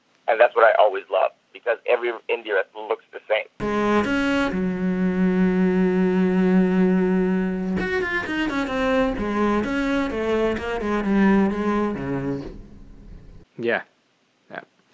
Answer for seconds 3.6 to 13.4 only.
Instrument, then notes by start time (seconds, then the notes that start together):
cello
3.60 G#3
4.04 C#4
4.51 F#3
7.80 F#4
8.02 F4
8.26 D#4
8.49 C#4
8.67 C4
9.18 G#3
9.64 C#4
10.10 A3
10.57 A#3
10.80 G#3
11.04 G3
11.50 G#3
11.94 C#3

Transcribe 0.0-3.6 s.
and that's what I always loved because every India looks the same.